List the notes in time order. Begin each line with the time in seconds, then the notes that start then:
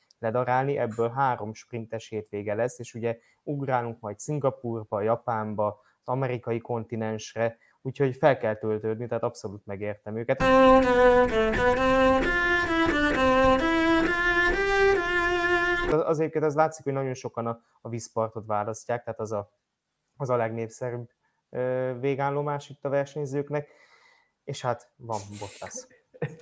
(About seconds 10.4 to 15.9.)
10.40 C4
10.83 B3
11.30 A3
11.57 B3
11.77 C4
12.24 F4
12.67 E4
12.91 D4
13.15 C4
13.59 E4
14.06 F4
14.53 G4
14.96 F4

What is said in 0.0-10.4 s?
ledarálni, ebből három sprintes hétvége lesz, és ugye ugrálunk majd Szingapurba, Japánba, az amerikai kontinensre, úgyhogy fel kell töltődni, tehát abszolút megértem őket.